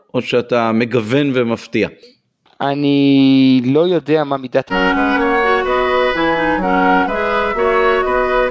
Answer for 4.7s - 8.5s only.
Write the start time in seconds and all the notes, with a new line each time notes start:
4.70 F#3 C#4 A#4 F#5
4.95 G#3 B4
5.15 A#3 C#5
5.42 F#4
5.64 B3 B4 D#5
6.14 E3 E4 G#5
6.36 D#4
6.56 F#3 C#4 A#4 F#5
7.06 G#3 G#4 B4 E5
7.54 A#3 F#4 C#5
8.01 B3 B4 D#5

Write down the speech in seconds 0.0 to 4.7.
או שאתה מגוון ומפתיע. אני לא יודע מה מידת